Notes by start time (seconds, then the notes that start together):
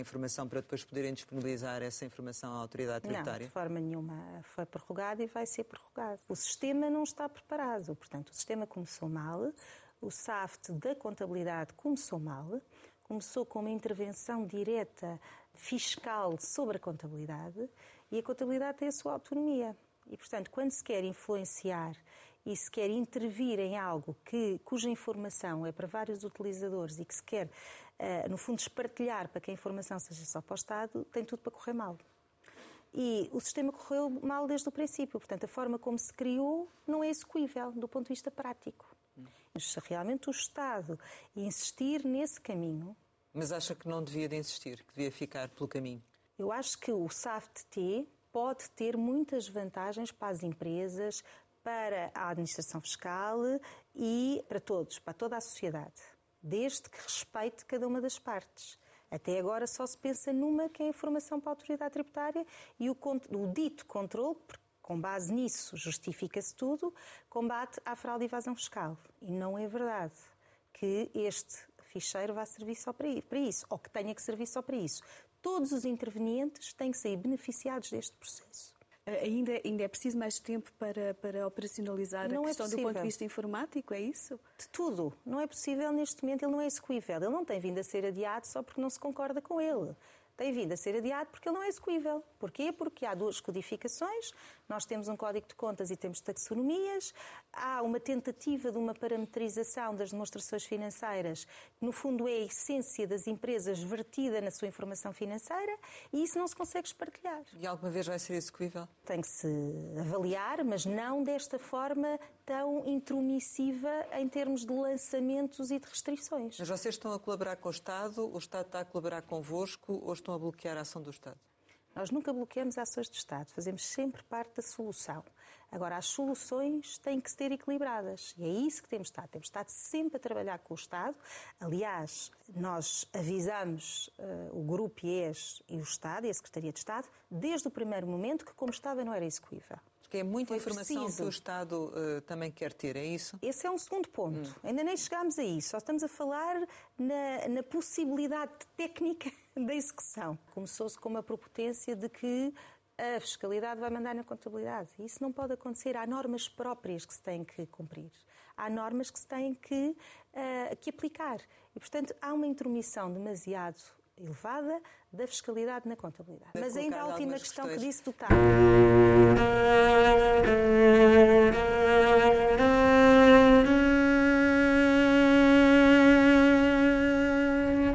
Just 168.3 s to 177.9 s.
168.30 A#2
169.36 A#3
170.46 A3
171.52 A#3
172.59 C4
173.65 C#4